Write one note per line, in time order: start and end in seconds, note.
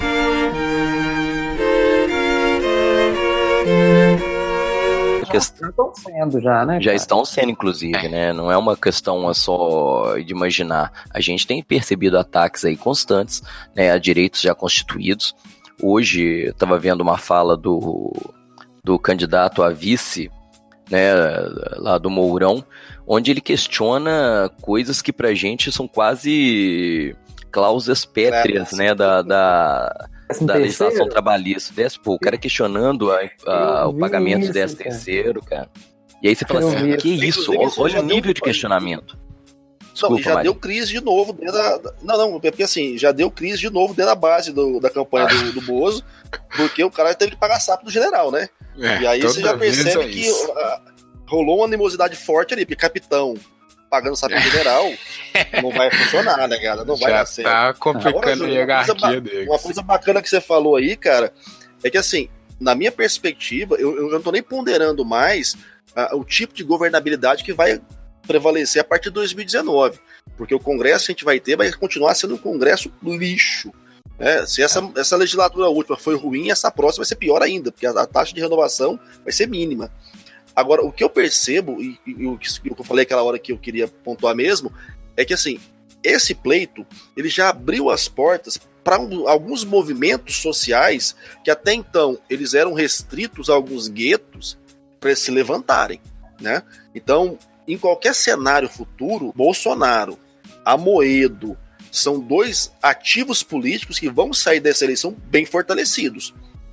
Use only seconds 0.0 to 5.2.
0.00 0.51 A#3
0.00 0.53 D4
0.00 1.56 A#4
0.00 0.50 F5
0.51 1.56 D#3
0.51 1.57 D#4
0.51 1.58 G5
1.56 2.09 D#4
1.56 4.70 F4
1.56 2.08 A4
1.56 2.07 C5
2.07 2.62 C#4
2.07 2.59 A#4
2.07 2.59 F5
2.59 3.14 A3
2.59 3.12 C5
2.59 3.13 D#5
3.13 3.64 A#3
3.13 3.64 A#4
3.13 3.64 C#5
3.64 4.16 F3
3.64 4.17 A4
3.64 4.16 C5
4.17 5.22 A#3
4.17 5.22 A#4
4.17 5.22 C#5
4.71 5.22 F#4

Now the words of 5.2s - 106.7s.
a questão. Já estão sendo, já, né? Já estão sendo, inclusive, né? Não é uma questão só de imaginar. A gente tem percebido ataques aí constantes né, a direitos já constituídos. Hoje eu estava vendo uma fala do, do candidato a vice, né, lá do Mourão, onde ele questiona coisas que pra gente são quase cláusulas pétreas, é, né, da, da da legislação trabalhista. Desce, pô, o cara questionando a, a, o pagamento isso, desse terceiro, cara. E aí você fala assim, que isso? Olha o nível de questionamento. Desculpa, não, já Maria. deu crise de novo dentro da. Não, não, é porque assim, já deu crise de novo dentro da base do, da campanha do, do Bozo, porque o cara teve que pagar sapo do general, né? É, e aí você já percebe é que uh, rolou uma animosidade forte ali, porque capitão pagando salário general, não vai funcionar, né, cara? Não vai Já dar certo. tá complicando Agora, a hierarquia deles. uma coisa bacana que você falou aí, cara, é que assim, na minha perspectiva, eu, eu não tô nem ponderando mais ah, o tipo de governabilidade que vai prevalecer a partir de 2019. Porque o Congresso que a gente vai ter vai continuar sendo um Congresso lixo. né? se essa, essa legislatura última foi ruim, essa próxima vai ser pior ainda, porque a, a taxa de renovação vai ser mínima. Agora, o que eu percebo, e, e o, que, o que eu falei aquela hora que eu queria pontuar mesmo, é que assim, esse pleito ele já abriu as portas para um, alguns movimentos sociais que até então eles eram restritos a alguns guetos para se levantarem, né? Então, em qualquer cenário futuro, Bolsonaro, Amoedo, são dois ativos políticos que vão sair dessa eleição bem fortalecidos.